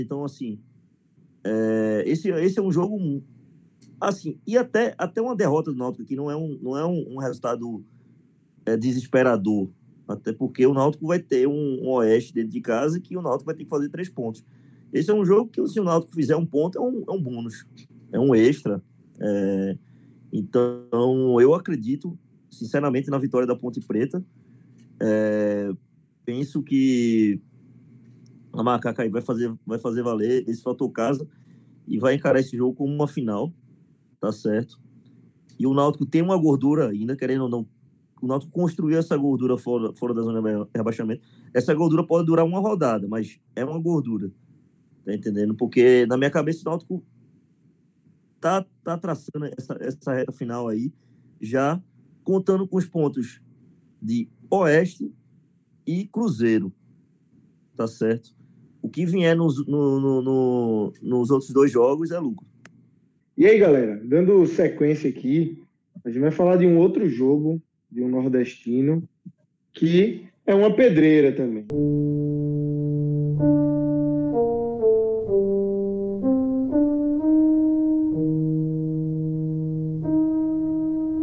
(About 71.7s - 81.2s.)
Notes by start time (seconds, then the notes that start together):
71.70 D3
73.39 D4
74.32 A#3
74.79 A3
75.27 G3
76.22 C4
76.71 D4
77.18 D#4
78.12 D#3
80.03 D#4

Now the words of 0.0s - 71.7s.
Então assim, é, esse esse é um jogo assim e até até uma derrota do Náutico que não é um não é um, um resultado é, desesperador, até porque o Náutico vai ter um, um oeste dentro de casa que o Náutico vai ter que fazer três pontos. Esse é um jogo que, se o Náutico fizer um ponto, é um, é um bônus, é um extra. É, então, eu acredito, sinceramente, na vitória da Ponte Preta. É, penso que a Macaca aí vai fazer, vai fazer valer esse fator casa e vai encarar esse jogo como uma final, tá certo? E o Náutico tem uma gordura ainda, querendo ou não. O Náutico construiu essa gordura fora, fora da zona de rebaixamento. Essa gordura pode durar uma rodada, mas é uma gordura. Tá entendendo? Porque na minha cabeça o Náutico tá, tá traçando essa, essa reta final aí, já contando com os pontos de Oeste e Cruzeiro. Tá certo? O que vier nos, no, no, no, nos outros dois jogos é lucro. E aí, galera, dando sequência aqui, a gente vai falar de um outro jogo de um nordestino que é uma pedreira também.